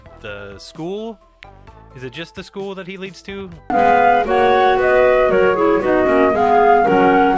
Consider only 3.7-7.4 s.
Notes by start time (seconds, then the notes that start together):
3.70 G#3 B3 B4 F5
4.24 A#3 F#4 C#5 F#5
4.77 B3 B4 D#5
5.29 F#3 A#4 C#5
5.55 E4 G#4
5.80 B3 D#4 F#4 D#5
6.04 A#3 C#4
6.33 G#3 B3 G#4 F5
6.82 F#3 C#4 A#4 F#5